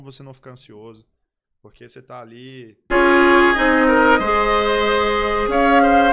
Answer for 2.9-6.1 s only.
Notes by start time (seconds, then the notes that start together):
2.90 C#4 F4 G#4 C#5
3.53 C4 D#4 D#5
3.88 A#4
4.19 G#3 G#4 C5
5.47 C#4 C#5 F5
5.82 C5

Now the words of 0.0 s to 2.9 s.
você não ficar ansioso, porque você está ali